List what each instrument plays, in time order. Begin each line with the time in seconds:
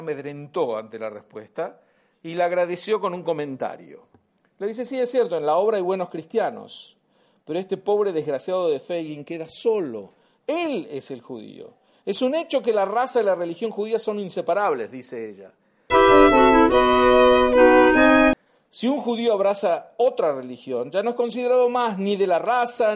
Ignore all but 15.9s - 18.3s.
15.90 tuba E4, clarinet G4, saxophone B4, violin E5
16.09 tuba D4
16.30 tuba C4, clarinet F#4, saxophone A4
16.51 clarinet E4
16.68 tuba B3, clarinet F#4, saxophone B4, violin D#5
17.52 clarinet D#4, saxophone F#4, violin B4
17.93 tuba C4, saxophone D#5, violin G#5